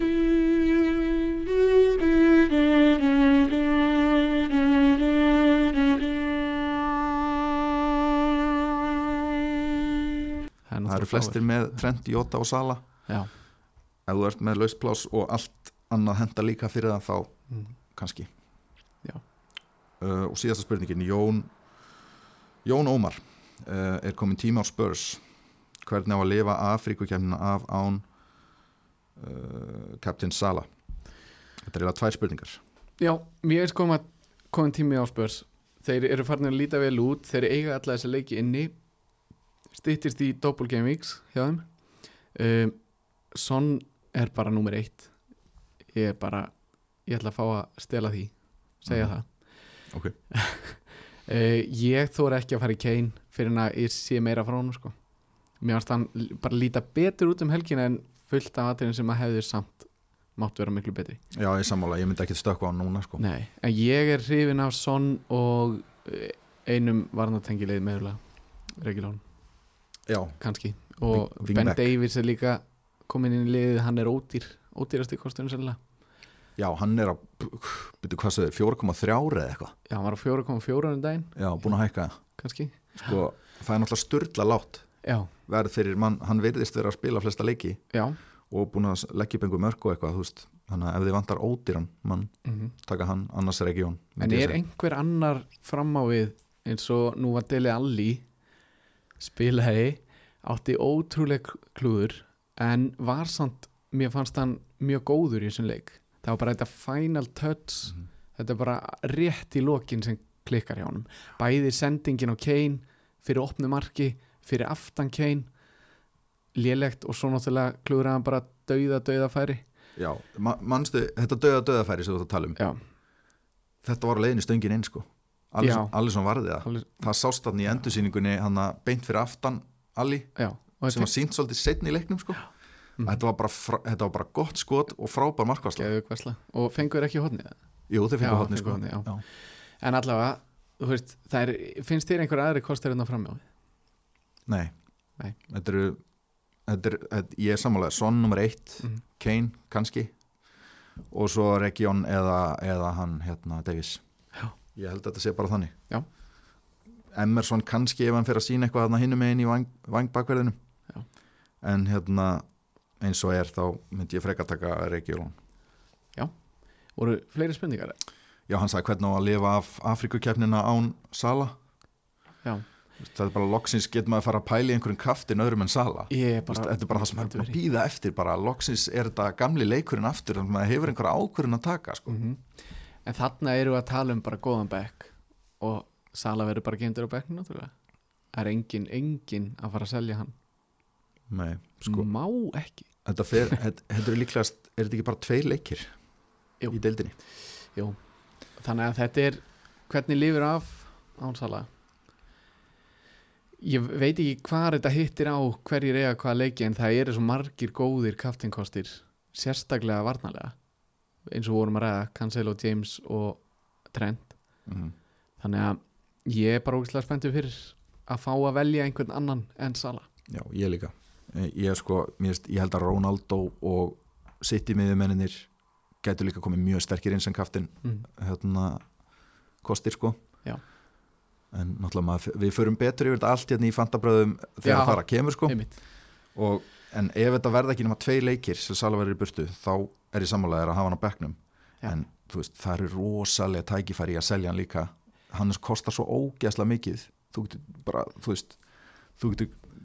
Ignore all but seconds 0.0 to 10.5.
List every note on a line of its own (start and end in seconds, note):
0.00 1.46 E4
1.46 1.96 F#4
2.00 2.50 E4
2.50 2.99 D4
2.99 3.49 C#4
3.50 4.50 D4
4.50 4.98 C#4
4.98 5.73 D4
5.73 5.98 C#4
5.99 10.48 D4